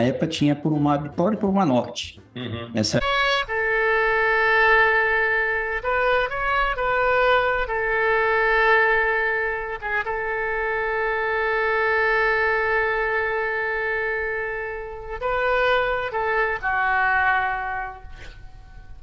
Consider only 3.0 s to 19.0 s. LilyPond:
\new Staff \with { instrumentName = "oboe" } { \time 4/4 \tempo 4 = 128 cis''4 a'2.~ | a'2 b'4 cis''4 | b'2 a'2~ | a'2~ a'8 gis'8 a'4~ |
a'1~ | a'1~ | a'2 b'2 | a'4 fis'2. | }